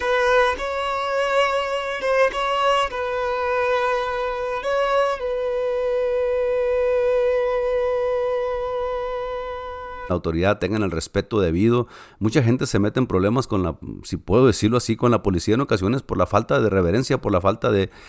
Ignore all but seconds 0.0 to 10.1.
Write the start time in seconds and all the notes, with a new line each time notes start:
0.00 B4
0.58 C#5
2.01 C5
2.32 C#5
2.90 B4
4.62 C#5
5.19 B4